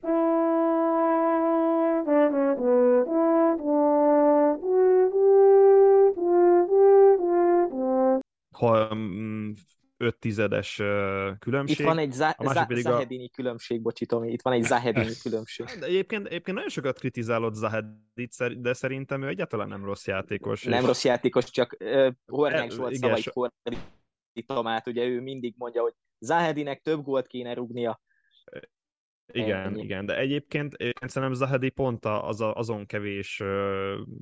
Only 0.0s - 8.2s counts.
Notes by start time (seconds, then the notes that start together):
0.03 E4
2.06 D4
2.31 C#4
2.57 B3
3.06 E4
3.58 D4
4.62 F#4
5.10 G4
6.16 F4
6.67 G4
7.18 F4
7.70 C4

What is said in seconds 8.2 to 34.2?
ha, 5 tizedes különbség. Itt van egy za- za- Zahedini a... különbség, bocsi Tomi, itt van egy Zahedini különbség. De egyébként, egyébként nagyon sokat kritizálod Zahedit, de szerintem ő egyáltalán nem rossz játékos. Nem és... rossz játékos, csak uh, Hornyák e, volt szavait fordítom át, ugye ő mindig mondja, hogy Zahedinek több gólt kéne rúgnia. Igen, Ennyi. igen, de egyébként én szerintem Zahedi pont az a, azon kevés uh,